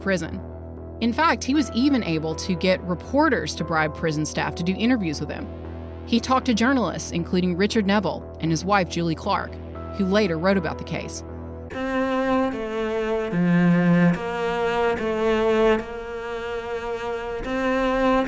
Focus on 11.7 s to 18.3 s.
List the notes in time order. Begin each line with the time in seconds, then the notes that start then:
11.73 C4
12.52 A3
13.32 F3
14.14 A#3
14.98 A3
15.79 A#3
17.44 C4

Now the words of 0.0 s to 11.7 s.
prison. In fact, he was even able to get reporters to bribe prison staff to do interviews with him. He talked to journalists, including Richard Neville and his wife, Julie Clark, who later wrote about the case.